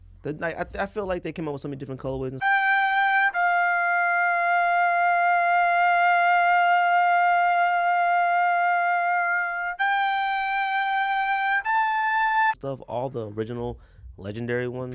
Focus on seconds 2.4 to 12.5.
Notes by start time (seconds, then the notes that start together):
2.40 G5
3.33 F5
9.78 G5
11.64 A5